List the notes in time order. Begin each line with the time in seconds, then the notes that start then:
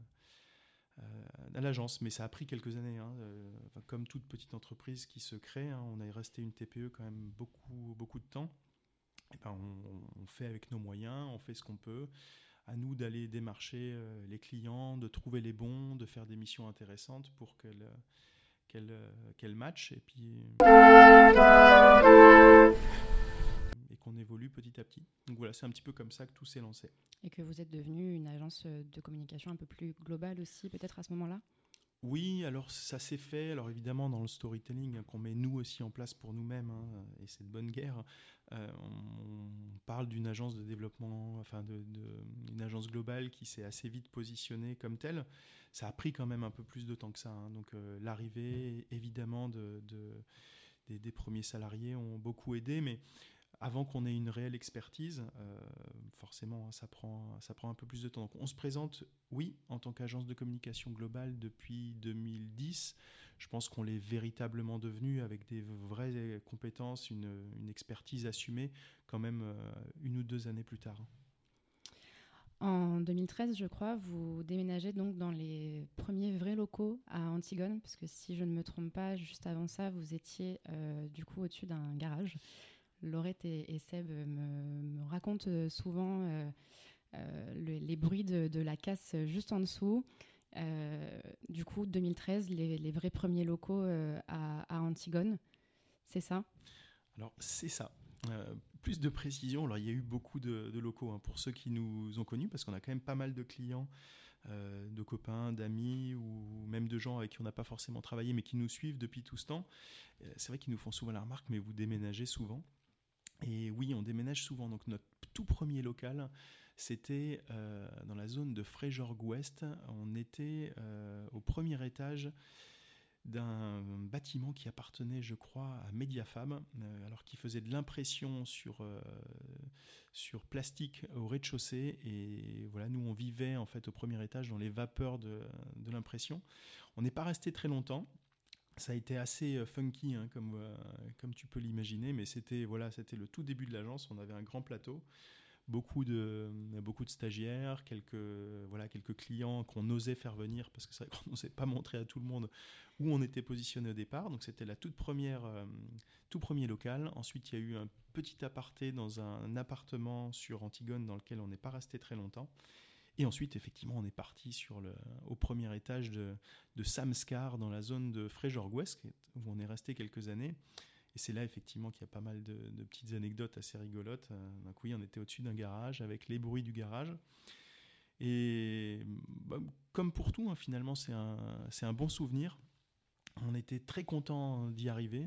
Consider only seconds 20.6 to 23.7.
20.60 A3 C4 A4 F5
21.33 G#3 B3 B4 E5
21.70 D5
22.01 A3 E4 A4 C5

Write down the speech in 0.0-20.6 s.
Euh, à l'agence, mais ça a pris quelques années. Hein, comme toute petite entreprise qui se crée, hein, on est resté une TPE quand même beaucoup, beaucoup de temps. Ben on, fait avec nos moyens, on fait ce qu'on peut. À nous d'aller démarcher euh, les clients, de trouver les bons, de faire des missions intéressantes pour qu'elles qu'elle, matchent et puis